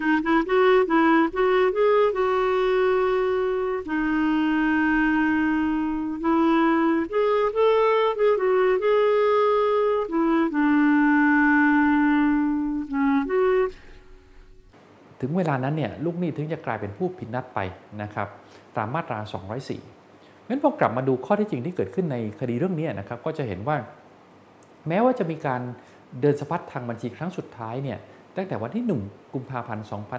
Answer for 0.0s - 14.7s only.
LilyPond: \new Staff \with { instrumentName = "clarinet" } { \time 4/4 \tempo 4 = 140 dis'8 e'8 fis'4 e'4 fis'4 | gis'4 fis'2.~ | fis'4 dis'2.~ | dis'2~ dis'8 e'4.~ |
e'8 gis'4 a'4. gis'8 fis'8~ | fis'8 gis'2. e'8~ | e'8 d'2.~ d'8~ | d'2 cis'4 fis'4 | }